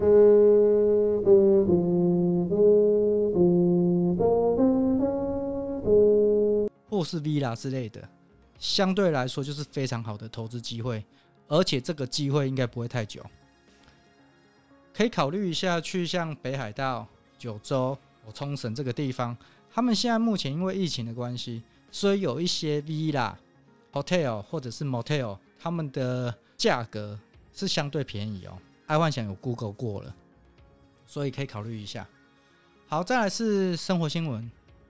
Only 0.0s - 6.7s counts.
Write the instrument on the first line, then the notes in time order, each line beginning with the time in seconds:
tuba
0.00 G#3
1.25 G3
1.67 F3
2.50 G#3
3.34 F3
4.19 A#3
4.57 C4
4.99 C#4
5.84 G#3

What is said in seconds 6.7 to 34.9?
或是 villa 之类的，相对来说就是非常好的投资机会，而且这个机会应该不会太久，可以考虑一下去像北海道、九州、或冲绳这个地方。他们现在目前因为疫情的关系，所以有一些 villa、hotel 或者是 motel，他们的价格 是相对便宜哦。爱幻想有 Google 过了，所以可以考虑一下。好，再来是生活新闻，